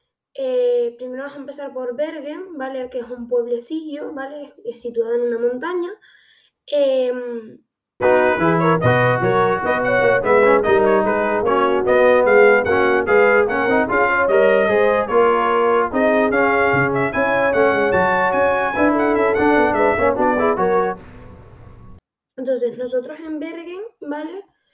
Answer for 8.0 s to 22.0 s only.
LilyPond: <<
  \new Staff \with { instrumentName = "trumpet" } { \time 4/4 \tempo 4 = 148 b'4. cis''8 dis''4 cis''4 | dis''8 fis''4 e''4 dis''8 cis''8 b'8~ | b'8 cis''4 dis''4 f''4 fis''8~ | fis''8 f''4 fis''4 f''4 dis''8~ |
dis''4. cis''2 dis''8~ | dis''8 f''4. e''8 gis''4 fis''8~ | fis''8 a''4 gis''4. fis''8 e''8 | fis''4 e''4 d''4 cis''4 | }
  \new Staff \with { instrumentName = "horn" } { \time 4/4 fis'4 gis'8 ais'8 b'4 ais'4 | b'8 cis''4 b'4 ais'4 gis'8~ | gis'8 fis'2 gis'4 fis'8~ | fis'8 b'4 ais'4 gis'8 cis''4~ |
cis''8 c''4 ais'2 gis'8~ | gis'2~ gis'8 cis''4.~ | cis''2~ cis''8 b'8 a'4~ | a'4 b'8 cis''8 fis'8 gis'8 ais'4 | }
  \new Staff \with { instrumentName = "trombone" } { \time 4/4 dis'4 e'4 fis'2~ | fis'4. b8 cis'8 dis'4.~ | dis'8 cis'4 b2 cis'8~ | cis'8 gis'4 cis'8 dis'8 f'4 ais'8~ |
ais'8 gis'4 f'2 dis'8~ | dis'8 cis'2 e'4 cis'8~ | cis'8 fis'2 e'4. | d'4. cis'8 d'8 e'8 fis'4 | }
  \new Staff \with { instrumentName = "tuba" } { \time 4/4 b4 e4 b,4 fis4 | b4 ais8 gis4 g4 gis8~ | gis8 ais4 b4 gis4 ais8~ | ais8 gis4 ais8 c'8 cis'4 g8~ |
g8 gis4 ais2 c'8~ | c'8 cis'4 cis4 cis'4 a8 | gis8 fis4 cis'4 d'4 cis'8 | d'8 b8 gis8 ais8 b4 fis4 | }
>>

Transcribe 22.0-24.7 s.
entonces, nosotros en Bergen, ¿vale?